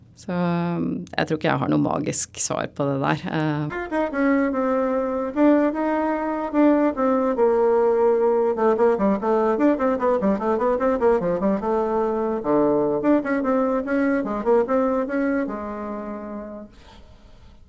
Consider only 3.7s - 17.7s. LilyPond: \new Staff \with { instrumentName = "bassoon" } { \time 4/4 \tempo 4 = 148 f'8 dis'8 cis'4 c'2 | d'4 dis'2 d'4 | c'4 ais2. | a8 ais8 g8 a4 d'8 c'8 b8 |
g8 a8 b8 c'8 ais8 f8 g8 a8~ | a4. d4. d'8 cis'8 | c'4 cis'4 gis8 ais8 c'4 | cis'4 gis2. | }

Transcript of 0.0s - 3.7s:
Så jeg tror ikke jeg har noe magisk svar på det der.